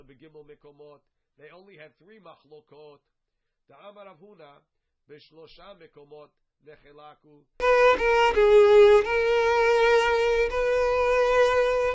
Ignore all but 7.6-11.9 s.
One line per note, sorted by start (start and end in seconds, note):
7.60 7.96 B4
7.97 8.34 A#4
8.35 9.04 G#4
9.04 10.49 A#4
10.49 11.94 B4